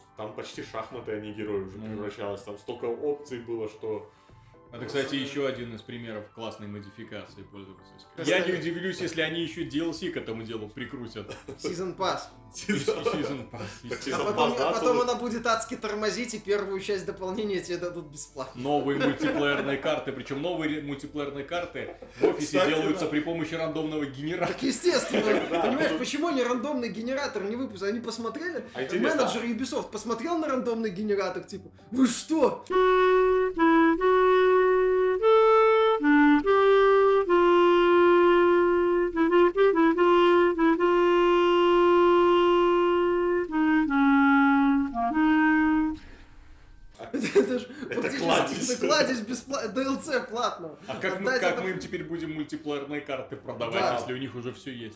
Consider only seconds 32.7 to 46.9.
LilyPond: \new Staff \with { instrumentName = "clarinet" } { \time 4/4 \tempo 4 = 145 fis'2 e'4 fis'4~ | fis'2 a'2 | d'4 g'2 f'4~ | f'2.~ f'8 e'8 |
f'8 g'8 e'8 f'4. e'8 f'8~ | f'1~ | f'2 dis'4 cis'4~ | cis'4. ais8 dis'2 | }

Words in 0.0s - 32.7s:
там почти шахматы, а не герой уже Ну. превращалось. Там столько опций было, что... Это, кстати, еще один из примеров классной модификации пользовательской. Я не удивлюсь, если они еще DLC к этому делу прикрутят. Season Pass. И Season Pass, Так, А потом, а потом она будет адски тормозить, и первую часть дополнения тебе дадут бесплатно. Новые мультиплеерные карты, причем новые мультиплеерные карты в офисе делаются при помощи рандомного генератора. Так естественно, понимаешь, почему они рандомный генератор не выпустили? Они посмотрели, А менеджер Ubisoft посмотрел на рандомный генератор, типа, вы что?